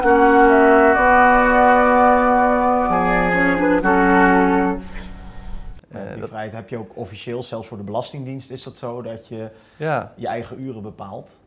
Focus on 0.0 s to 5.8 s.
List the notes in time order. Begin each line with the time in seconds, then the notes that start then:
0.00 A#3 C#4 F#4 F#5
0.49 E5
0.94 B3 D5
2.88 F3 G#4
3.34 C#4 C#5
3.56 D4 B4
3.82 F#3 C#4 F#4 A4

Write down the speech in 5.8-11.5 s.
Ja, die uh, dat... vrijheid heb je ook officieel, zelfs voor de Belastingdienst is dat zo, dat je ja. je eigen uren bepaalt.